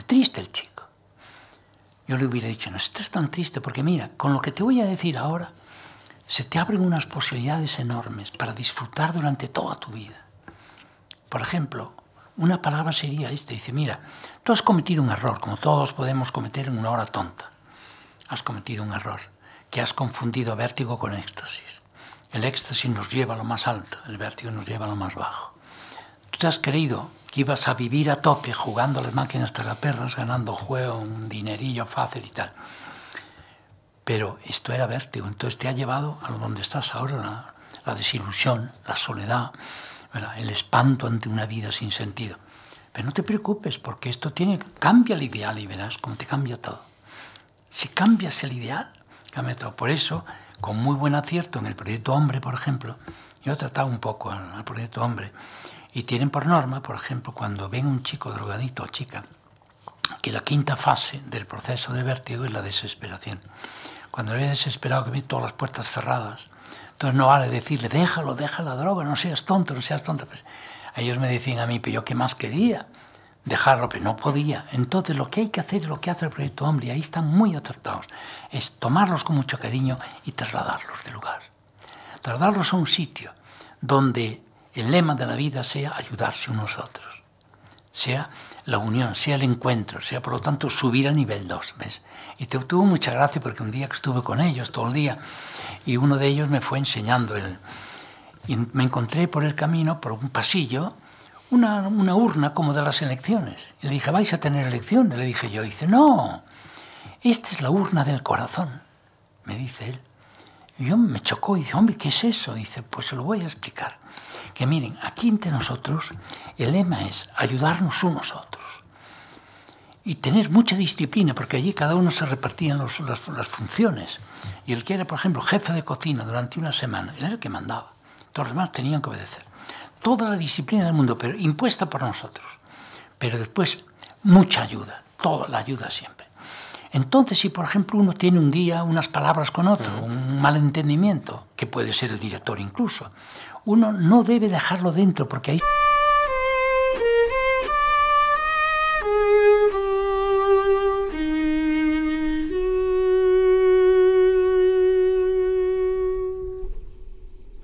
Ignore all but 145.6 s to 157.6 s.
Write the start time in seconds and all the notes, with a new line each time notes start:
145.60 D5
146.27 C5
146.99 A#4
147.30 C5
147.67 D5
148.36 D#5
149.01 G#4
149.72 G4
151.12 D#4
152.50 F#4